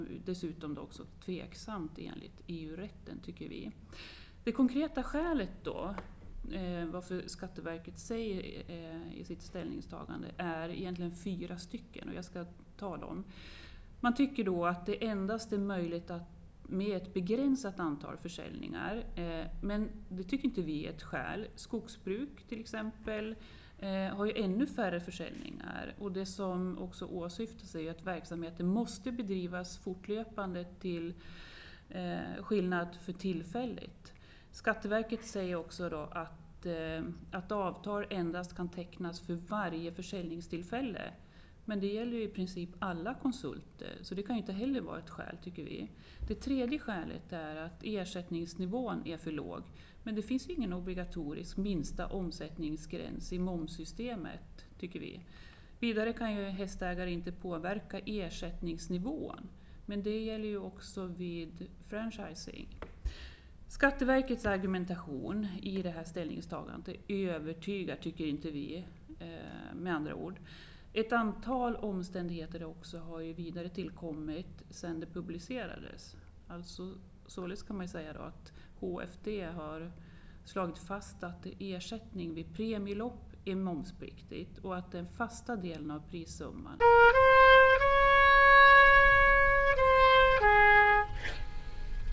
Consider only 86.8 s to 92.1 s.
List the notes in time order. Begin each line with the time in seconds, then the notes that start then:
86.80 A#4
87.13 C5
87.79 C#5
89.76 C5
90.40 G#4